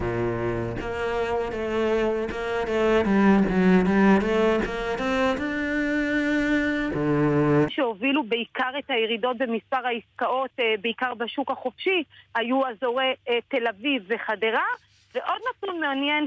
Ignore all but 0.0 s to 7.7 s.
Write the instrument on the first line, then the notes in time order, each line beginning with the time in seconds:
cello
0.00 A#2
0.80 A#3
1.51 A3
2.31 A#3
2.67 A3
3.05 G3
3.49 F#3
3.85 G3
4.21 A3
4.65 A#3
4.98 C4
5.37 D4
6.94 D3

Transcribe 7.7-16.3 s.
שהובילו בעיקר את הירידות במספר העסקאות, אה, בעיקר בשוק החופשי, היו אזורי אה, תל אביב וחדרה. ועוד נתון מעניין